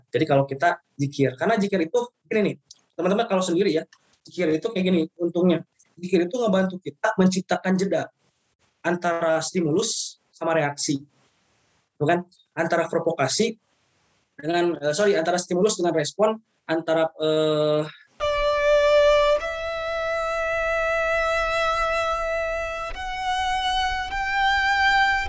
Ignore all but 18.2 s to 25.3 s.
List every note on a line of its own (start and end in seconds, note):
18.20 19.38 D5
19.40 22.93 E5
22.94 24.10 F#5
24.10 25.27 G5